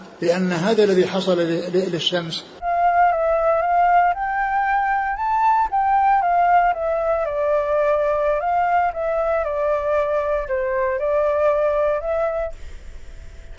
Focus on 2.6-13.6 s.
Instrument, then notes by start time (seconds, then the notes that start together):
flute
2.60 F5
3.11 E5
3.62 F5
4.14 G5
5.16 A5
5.71 G5
6.21 F5
6.73 E5
7.25 D5
8.40 F5
8.93 E5
9.44 D5
10.48 C5
10.98 D5
12.00 E5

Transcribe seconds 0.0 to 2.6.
لأن هذا الذي حصل للشمس